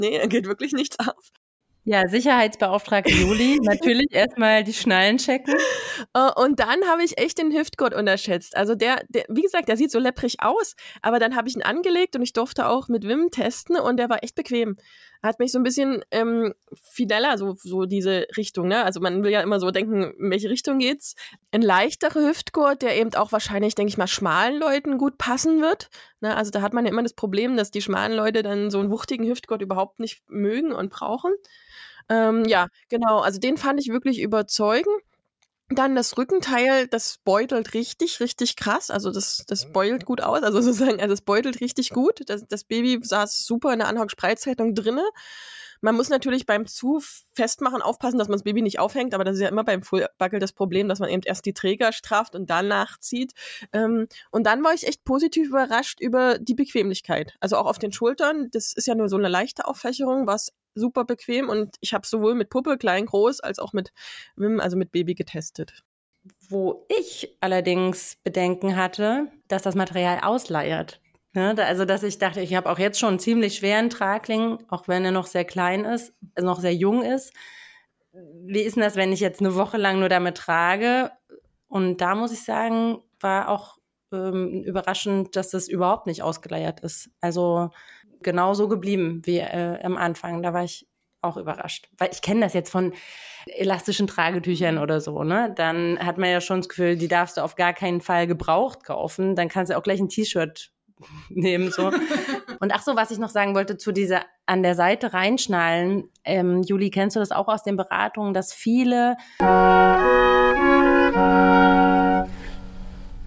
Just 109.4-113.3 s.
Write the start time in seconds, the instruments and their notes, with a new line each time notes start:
109.40 bassoon F#3, clarinet F#4, oboe A#4, flute F#5
109.97 bassoon B3, oboe D#5, flute G#5
110.55 bassoon C#4, clarinet F4, oboe C#5
110.84 oboe B4
111.11 bassoon F#3, clarinet C#4, oboe A#4, flute F#5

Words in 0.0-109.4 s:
Nee, geht wirklich nichts auf. Ja, Sicherheitsbeauftragte Juli, natürlich erstmal die Schnallen checken. Äh, und dann habe ich echt den Hüftgurt unterschätzt. Also der, der, wie gesagt, der sieht so lepprig aus, aber dann habe ich ihn angelegt und ich durfte auch mit Wim testen und der war echt bequem. Hat mich so ein bisschen ähm, fideller, so, so diese Richtung, ne? Also man will ja immer so denken, in welche Richtung geht's. Ein leichterer Hüftgurt, der eben auch wahrscheinlich, denke ich mal, schmalen Leuten gut passen wird. Ne? Also da hat man ja immer das Problem, dass die schmalen Leute dann so einen wuchtigen Hüftgurt überhaupt nicht mögen und brauchen. Ähm, ja, genau. Also den fand ich wirklich überzeugend. Dann das Rückenteil, das beutelt richtig, richtig krass. Also das, das beutelt gut aus. Also sozusagen, also es beutelt richtig gut. Das, das Baby saß super in der Anhock-Spreizhaltung drinne. Man muss natürlich beim zu festmachen aufpassen, dass man das Baby nicht aufhängt, aber das ist ja immer beim Fullbuckle das Problem, dass man eben erst die Träger straft und dann nachzieht. Ähm, und dann war ich echt positiv überrascht über die Bequemlichkeit. Also auch auf den Schultern, das ist ja nur so eine leichte Auffächerung, was super bequem und ich habe sowohl mit Puppe, klein, groß, als auch mit also mit Baby getestet. Wo ich allerdings Bedenken hatte, dass das Material ausleiert. Ne, also, dass ich dachte, ich habe auch jetzt schon einen ziemlich schweren Tragling, auch wenn er noch sehr klein ist, noch sehr jung ist. Wie ist denn das, wenn ich jetzt eine Woche lang nur damit trage? Und da muss ich sagen, war auch ähm, überraschend, dass das überhaupt nicht ausgeleiert ist. Also genau so geblieben wie äh, am Anfang. Da war ich auch überrascht. Weil ich kenne das jetzt von elastischen Tragetüchern oder so, ne? Dann hat man ja schon das Gefühl, die darfst du auf gar keinen Fall gebraucht kaufen. Dann kannst du auch gleich ein T-Shirt nehmen, so. Und ach so, was ich noch sagen wollte zu dieser an der Seite reinschnallen. Ähm, Juli, kennst du das auch aus den Beratungen, dass viele